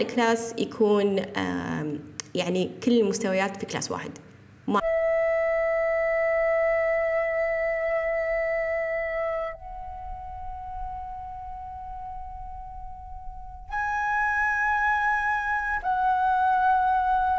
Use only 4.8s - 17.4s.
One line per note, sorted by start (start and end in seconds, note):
4.80 9.53 E5
9.53 13.69 F#5
13.69 15.80 G#5
15.82 17.39 F#5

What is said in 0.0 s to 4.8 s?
ال class يكون آه يعني كل المستويات في class واحد. ما